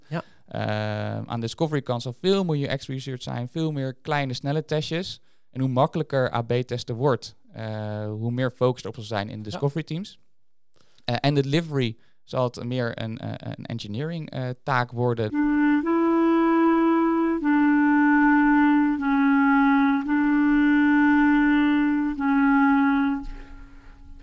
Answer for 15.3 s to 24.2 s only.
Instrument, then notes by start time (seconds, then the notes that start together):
clarinet
15.30 D4
15.83 E4
17.41 D4
18.98 C#4
20.05 D4
22.16 C#4